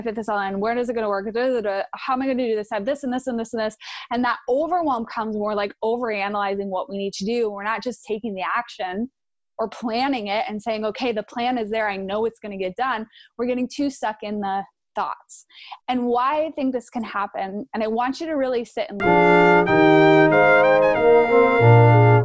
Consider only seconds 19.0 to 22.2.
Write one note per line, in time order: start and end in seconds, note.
19.00 19.68 F3
19.00 19.66 D4
19.00 19.66 G#4
19.00 19.65 F5
19.66 20.29 D#3
19.66 21.28 D#4
19.66 20.30 G4
19.66 20.30 G5
20.29 20.94 G#3
20.29 20.94 C5
20.29 20.63 F5
20.63 20.79 G5
20.81 20.94 G#5
20.94 21.59 A#3
20.94 21.91 A#4
20.94 22.23 F5
21.29 21.60 C4
21.59 22.24 A#2
21.59 22.24 D4
21.91 22.23 G#4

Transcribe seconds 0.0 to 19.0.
fit this all in? Where is it going to work how am i going to do this? I have this and this and this and this. And that overwhelm comes more like over analyzing what we need to do. We're not just taking the action or planning it and saying okay the plan is there. I know it's going to get done. We're getting too stuck in the thoughts and why i think this can happen and i want you to really sit and